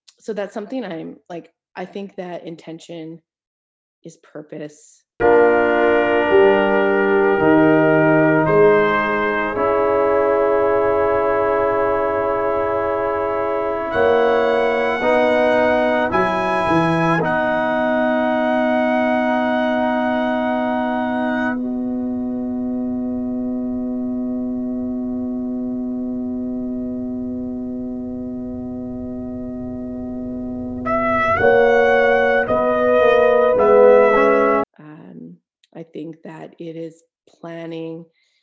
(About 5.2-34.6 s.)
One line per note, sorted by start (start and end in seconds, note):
5.20 6.29 A#3
5.20 7.39 D4
5.20 6.28 F4
5.20 8.46 A#4
6.29 7.37 G3
6.29 8.48 G4
7.37 8.46 D#3
7.37 9.55 D#4
8.46 9.56 G#3
8.46 13.91 G#4
8.46 9.54 C5
9.54 13.92 C#4
9.54 15.01 E4
9.54 13.90 C#5
13.90 15.01 A#3
13.90 15.00 C#5
13.90 16.09 F#5
15.00 16.10 B3
15.00 16.10 D#4
15.00 31.36 B4
16.10 16.66 F#3
16.10 17.19 E4
16.10 17.20 G#5
16.66 17.20 E3
17.20 31.38 B3
17.20 21.56 D#4
17.20 21.56 F#5
21.56 33.56 F#4
21.56 30.83 D#5
30.85 31.37 E5
31.37 32.48 A#3
31.37 32.47 C#5
31.37 32.46 F#5
32.47 33.00 B3
32.47 34.64 B4
32.47 33.56 D#5
33.00 33.54 A#3
33.55 34.64 G#3
33.55 34.10 B3
33.55 34.64 E5
34.14 34.64 C#4